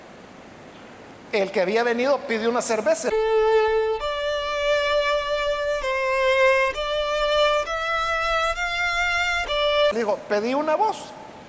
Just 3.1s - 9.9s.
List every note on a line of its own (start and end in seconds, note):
3.10 4.00 A4
4.00 5.81 D5
5.81 6.72 C5
6.74 7.65 D5
7.66 8.55 E5
8.55 9.46 F5
9.47 9.91 D5